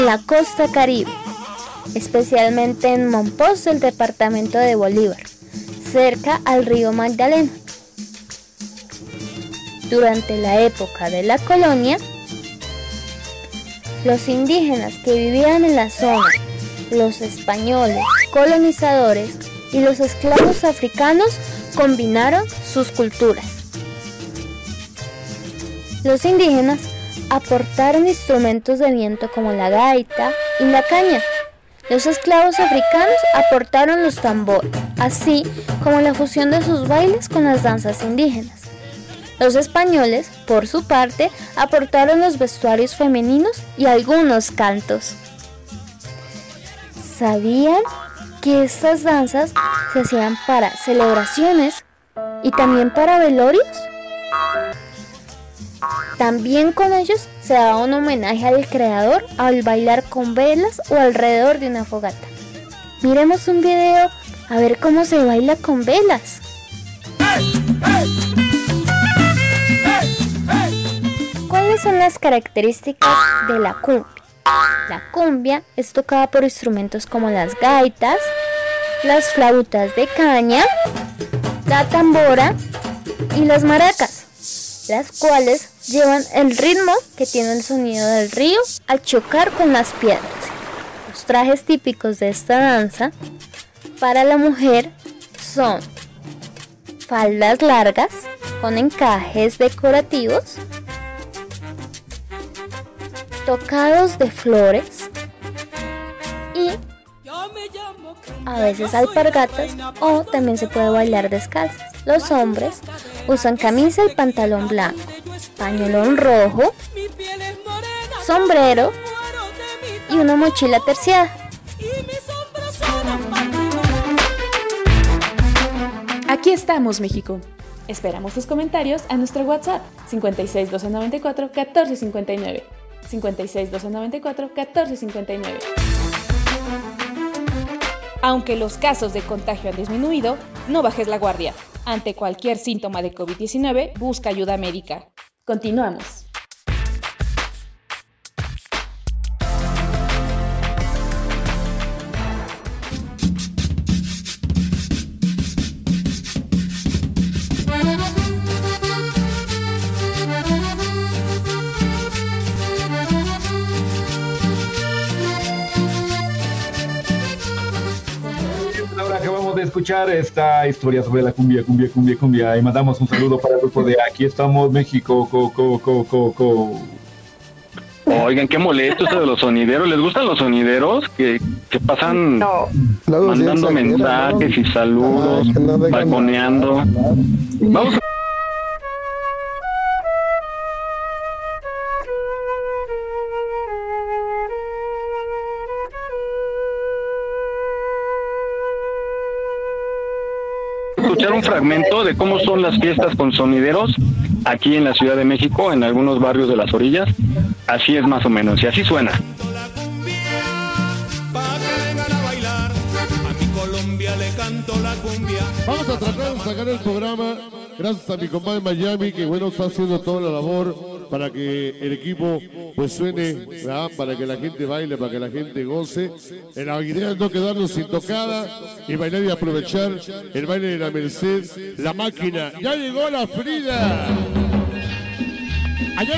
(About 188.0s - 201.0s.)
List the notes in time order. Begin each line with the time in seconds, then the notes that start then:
188.00 D#5
188.81 C#5
189.61 F#5
190.02 E5
190.40 D#5
191.62 C#5
192.05 B4
192.87 A#4
193.66 G#4
194.48 A#4
195.66 B4
195.92 C#5
196.09 B4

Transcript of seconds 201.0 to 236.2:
escuchar un fragmento de cómo son las fiestas con sonideros aquí en la Ciudad de México, en algunos barrios de las orillas. Así es más o menos, y así suena. Canto la cumbia. Vamos a tratar de sacar el programa. Gracias a mi compadre Miami, que bueno, está haciendo toda la labor para que el equipo pues suene, para que la gente baile, para que la gente goce. En la idea no quedarnos sin tocada y bailar y aprovechar el baile de la Merced, la máquina. Ya llegó la Frida. Allá